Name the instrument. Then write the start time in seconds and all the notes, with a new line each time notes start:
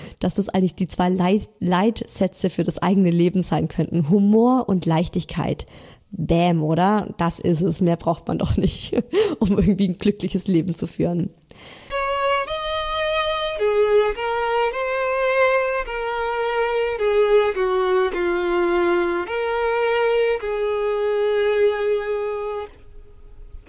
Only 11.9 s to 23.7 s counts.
violin
11.90 C#5
12.46 D#5
13.58 G#4
14.15 A#4
14.71 C5
15.85 A#4
16.98 G#4
17.55 F#4
18.13 F4
19.26 A#4
20.40 G#4